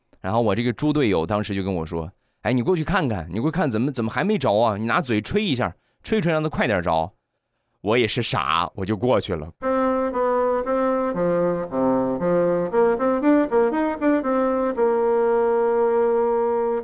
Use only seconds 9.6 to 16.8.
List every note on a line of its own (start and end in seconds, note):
9.61 10.12 C4
10.12 10.64 B3
10.65 11.14 C4
11.14 11.65 F3
11.70 12.19 C3
12.19 12.70 F3
12.71 12.97 A#3
12.98 13.21 C4
13.21 13.47 D4
13.50 13.71 A#3
13.71 13.97 D#4
14.00 14.22 D4
14.22 14.74 C4
14.76 16.82 A#3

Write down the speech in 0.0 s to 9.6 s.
然后我这个猪队友当时就跟我说：“哎，你过去看看，你过去看怎么怎么还没着啊？你拿嘴吹一下，吹吹让它快点着。”我也是傻，我就过去了。